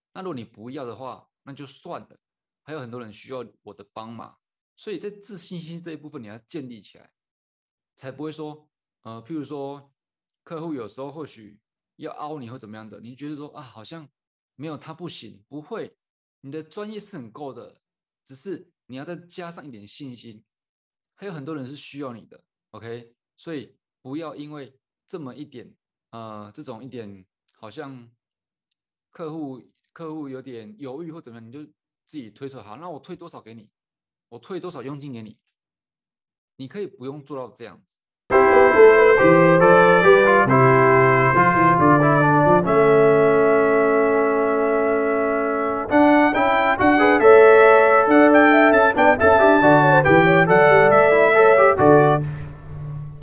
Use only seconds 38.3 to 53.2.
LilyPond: <<
  \new Staff \with { instrumentName = "trumpet" } { \time 4/4 \tempo 4 = 138 c''2. d''4~ | d''4 c''2. | d''2 e''2~ | e''1~ |
e''4. fis''4 g''4 fis''8~ | fis''8 e''2 fis''8 g''4 | a''8 g''8 a''2 g''4 | fis''4 e''2 d''4 | }
  \new Staff \with { instrumentName = "horn" } { \time 4/4 g'4 a'8 b'8 c''2 | b'4 g'2 a'4~ | a'1~ | a'1~ |
a'1 | b'8 cis''2 d''4 e''8~ | e''8 d''8 e''4 d''8 cis''16 c''16 b'8 cis''8 | d''2 cis''4 a'4 | }
  \new Staff \with { instrumentName = "trombone" } { \time 4/4 e'2 g'4 a'4 | g'8 f'8 e'2 f'4~ | f'8 e'8 d'4 cis'2~ | cis'1~ |
cis'4. d'4 e'4 fis'8 | gis'8 a'2.~ a'8~ | a'8 d'8 a'8 g'8 fis'4 g'4 | a'4. e'8 a'8 g'8 fis'4 | }
  \new Staff \with { instrumentName = "tuba" } { \time 4/4 c'8 b8 a4 e4 f4 | g4 c2 f8 e8 | d4. f8 a2~ | a1~ |
a4. d'4 cis'4 d'8~ | d'8 a2 d'4. | cis'8 b8 cis'8 d'8 d4 e4 | fis8 g8 a2 d4 | }
>>